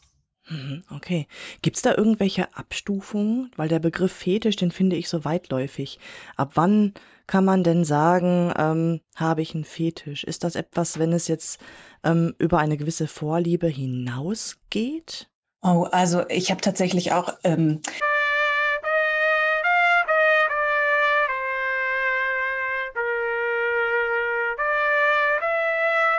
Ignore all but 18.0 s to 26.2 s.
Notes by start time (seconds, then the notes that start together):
18.00 D5
18.83 D#5
19.63 F5
20.07 D#5
20.48 D5
21.28 C5
22.95 A#4
24.57 D5
25.40 E5